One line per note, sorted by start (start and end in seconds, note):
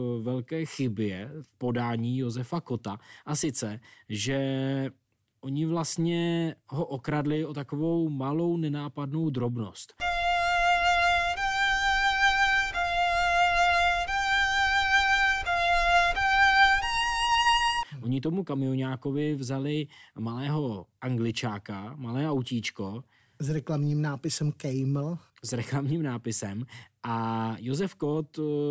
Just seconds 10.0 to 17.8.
10.00 11.36 F5
11.36 12.72 G5
12.74 14.07 F5
14.07 15.43 G5
15.45 16.14 F5
16.15 16.81 G5
16.81 17.83 A#5